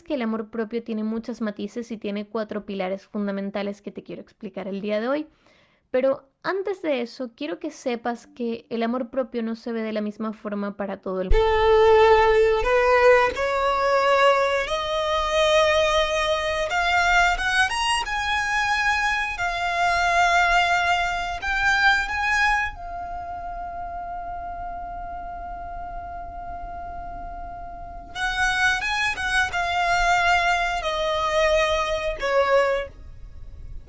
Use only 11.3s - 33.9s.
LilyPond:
\new Staff \with { instrumentName = "violin" } { \time 4/4 \tempo 4 = 89 a'2 b'4 cis''4~ | cis''4 dis''2. | f''4 fis''8 ais''8 gis''2 | f''2. g''4 |
gis''4 f''2.~ | f''1~ | f''4 fis''4 gis''8 fis''8 f''4~ | f''4 dis''2 cis''4 | }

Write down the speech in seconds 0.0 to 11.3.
que el amor propio tiene muchos matices y tiene cuatro pilares fundamentales que te quiero explicar el día de hoy. Pero antes de eso, quiero que sepas que el amor propio no se ve de la misma forma para todo el